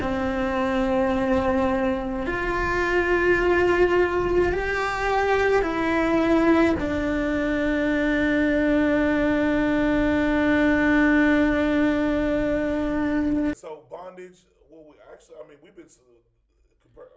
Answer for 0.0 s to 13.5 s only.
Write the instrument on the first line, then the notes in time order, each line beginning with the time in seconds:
cello
0.00 C4
2.26 F4
4.52 G4
5.61 E4
6.79 D4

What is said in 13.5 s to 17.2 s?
so bondage. Well, we actually, I mean, we've been. compar-